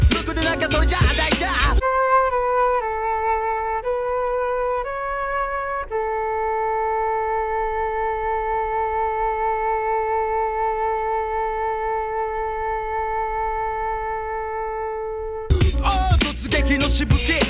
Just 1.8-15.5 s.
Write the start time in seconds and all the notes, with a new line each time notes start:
1.80 C5
2.30 B4
2.80 A4
3.82 B4
4.84 C#5
5.90 A4